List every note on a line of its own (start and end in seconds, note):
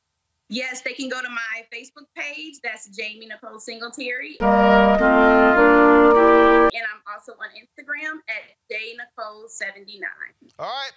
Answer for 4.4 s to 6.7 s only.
4.40 4.98 G3
4.40 4.98 A#3
4.40 4.98 A#4
4.40 5.57 D#5
4.98 5.54 A3
4.98 5.55 C4
4.98 6.14 F4
5.54 6.70 A#3
5.54 6.13 D4
5.54 6.70 D5
6.14 6.70 E4
6.14 6.70 G4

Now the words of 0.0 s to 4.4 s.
Yes, they can go to my Facebook page. That's Jamie Nicole Singletary.